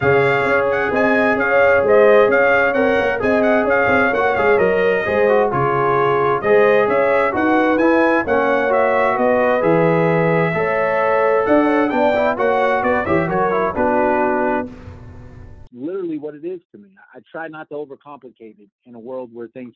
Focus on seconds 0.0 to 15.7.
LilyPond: <<
  \new Staff \with { instrumentName = "trumpet" } { \time 4/4 \tempo 4 = 131 f''4. fis''8 gis''4 f''4 | dis''4 f''4 fis''4 gis''8 fis''8 | f''4 fis''8 f''8 dis''2 | cis''2 dis''4 e''4 |
fis''4 gis''4 fis''4 e''4 | dis''4 e''2.~ | e''4 fis''4 g''4 fis''4 | d''8 e''8 cis''4 b'2 | }
  \new Staff \with { instrumentName = "horn" } { \time 4/4 cis''2 dis''4 cis''4 | c''4 cis''2 dis''4 | cis''2. c''4 | gis'2 c''4 cis''4 |
b'2 cis''2 | b'2. cis''4~ | cis''4 d''8 cis''8 d''4 cis''4 | b'8 cis''8 ais'4 fis'2 | }
  \new Staff \with { instrumentName = "trombone" } { \time 4/4 gis'1~ | gis'2 ais'4 gis'4~ | gis'4 fis'8 gis'8 ais'4 gis'8 fis'8 | f'2 gis'2 |
fis'4 e'4 cis'4 fis'4~ | fis'4 gis'2 a'4~ | a'2 d'8 e'8 fis'4~ | fis'8 g'8 fis'8 e'8 d'2 | }
  \new Staff \with { instrumentName = "tuba" } { \time 4/4 cis4 cis'4 c'4 cis'4 | gis4 cis'4 c'8 ais8 c'4 | cis'8 c'8 ais8 gis8 fis4 gis4 | cis2 gis4 cis'4 |
dis'4 e'4 ais2 | b4 e2 a4~ | a4 d'4 b4 ais4 | b8 e8 fis4 b2 | }
>>